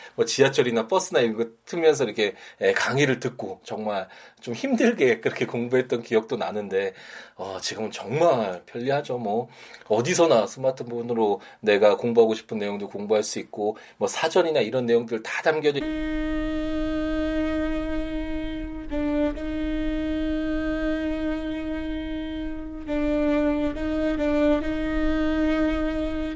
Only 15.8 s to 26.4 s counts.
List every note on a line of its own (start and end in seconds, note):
15.80 18.87 D#4
18.90 19.34 D4
19.35 22.86 D#4
22.86 23.74 D4
23.74 24.18 D#4
24.18 24.61 D4
24.61 26.36 D#4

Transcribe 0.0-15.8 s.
뭐 지하철이나 버스나 이런 거 틀면서 이렇게 강의를 듣고 정말 좀 힘들게 그렇게 공부했던 기억도 나는데 어, 지금은 정말 편리하죠. 뭐 어디서나 스마트폰으로 내가 공부하고 싶은 내용도 공부할 수 있고 뭐 사전이나 이런 내용들 다 담겨져